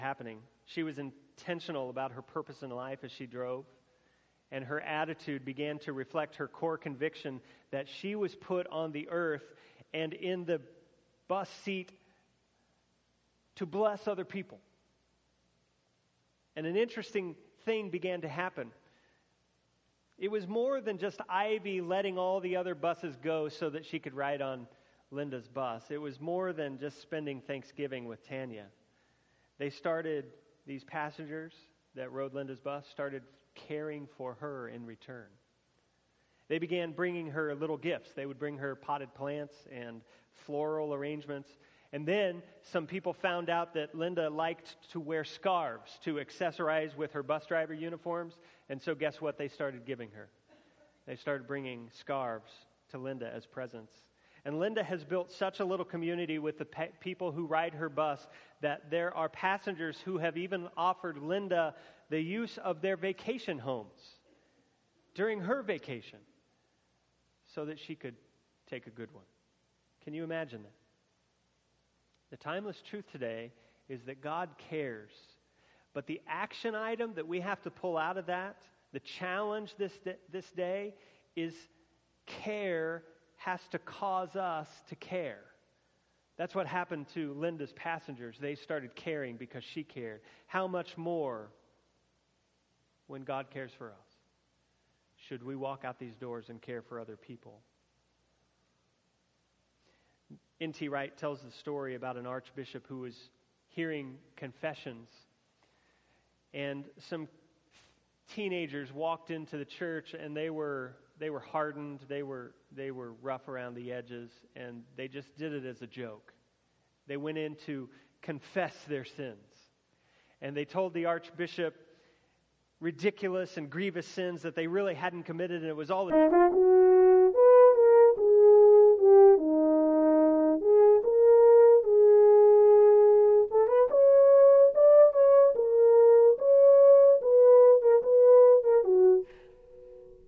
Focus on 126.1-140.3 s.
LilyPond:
\new Staff \with { instrumentName = "horn" } { \time 4/4 \tempo 4 = 146 dis'8 f'8 fis'2 b'4 | ais'4 gis'2 g'4 | dis'2. gis'4 | ais'2 gis'2~ |
gis'2 a'8 b'8 cis''4~ | cis''4 d''4 cis''4 ais'4~ | ais'4 cis''2 b'4~ | b'8 ais'8 b'4. ais'8 fis'4 | }